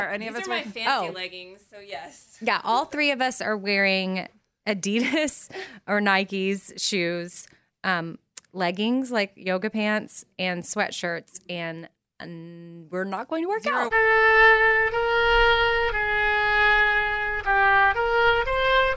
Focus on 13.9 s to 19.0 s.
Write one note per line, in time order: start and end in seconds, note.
13.91 14.92 A4
14.92 15.92 A#4
15.92 17.43 G#4
17.44 17.94 G4
17.94 18.45 A#4
18.45 18.96 C5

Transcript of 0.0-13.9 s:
Are any of These us are my wearing- fancy Oh. leggings, so yes. Yeah, all three of us are wearing Adidas or Nikes shoes, um, leggings like yoga pants and sweatshirts, and, and we're not going to work Zero out.